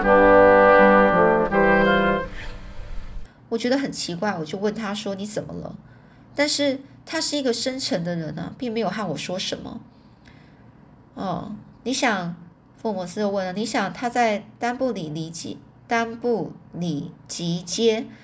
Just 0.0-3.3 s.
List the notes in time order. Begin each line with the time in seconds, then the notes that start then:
0.00 G2 B3 D4 G4
0.78 G3
1.11 F3 A3
1.48 E3 G3 G4 C5
1.84 F4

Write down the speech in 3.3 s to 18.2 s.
我觉得很奇怪，我就问他说：‘你怎么了？’但是他是一个深沉的人啊，并没有和我说什么。哦，你想？”福尔摩斯又问了：“你想他在丹布里里吉丹布里吉街